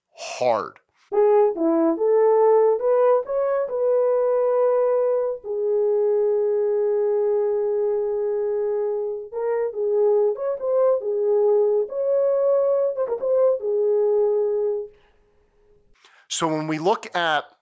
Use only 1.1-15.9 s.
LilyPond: \new Staff \with { instrumentName = "horn" } { \time 4/4 \tempo 4 = 139 gis'4 e'4 a'2 | b'4 cis''4 b'2~ | b'2 gis'2~ | gis'1~ |
gis'2. ais'4 | gis'4. cis''8 c''4 gis'4~ | gis'4 cis''2~ cis''8 c''16 ais'16 | c''4 gis'2. | }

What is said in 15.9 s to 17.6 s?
So when we look at